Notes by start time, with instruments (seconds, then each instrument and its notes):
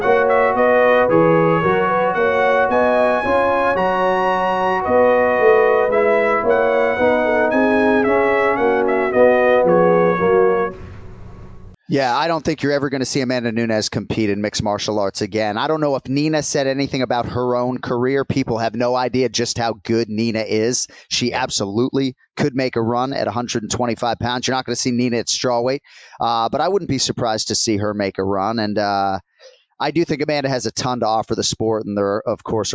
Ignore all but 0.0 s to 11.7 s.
0.00 tuba A#3, trombone F#4, horn C#5, trumpet F#5
0.28 trumpet E5
0.54 tuba B3, horn B4, trumpet D#5
1.08 tuba E3, trombone G#4, trumpet C#5
1.61 tuba F#3, trombone F#4, horn A#4
1.87 horn B4
2.14 tuba A#3, horn C#5, trumpet F#5
2.69 tuba B3, horn D#5, trumpet G#5
3.22 tuba C#4, trombone F4, horn C#5
3.75 tuba F#3, trombone F#4, trumpet A#5
4.81 tuba B3, horn B4, trumpet D#5
5.39 tuba A3
5.88 tuba G#3, trombone E4, trumpet E5
6.42 tuba A#3, horn C#5
6.49 trumpet F#5
6.96 tuba B3, trombone D#4, horn B4
7.25 horn A4
7.50 tuba C4, horn G#4, trumpet G#5
8.03 trombone C#4, tuba C#4, trumpet E5
8.56 tuba A#3, horn F#4, trumpet F#5
8.87 trumpet E5
9.10 trombone B3, tuba B3, trumpet D#5
9.63 tuba F3, horn G#4, trumpet C#5
10.17 tuba F#3, trombone A#3, horn F#4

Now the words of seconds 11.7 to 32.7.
Yeah, I don't think you're ever going to see Amanda Nunes compete in mixed martial arts again. I don't know if Nina said anything about her own career. People have no idea just how good Nina is. She absolutely could make a run at 125 pounds. You're not going to see Nina at strawweight, uh, but I wouldn't be surprised to see her make a run. And uh, I do think Amanda has a ton to offer the sport, and there, of course,